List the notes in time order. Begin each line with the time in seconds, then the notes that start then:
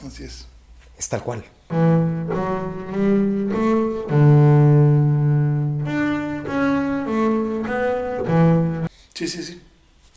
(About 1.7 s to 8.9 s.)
1.70 E3
2.33 F#3
2.92 G3
3.53 A3
4.10 D3
5.86 D4
6.47 C#4
7.06 A3
7.66 B3
8.27 E3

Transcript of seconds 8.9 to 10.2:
Sí, sí, sí.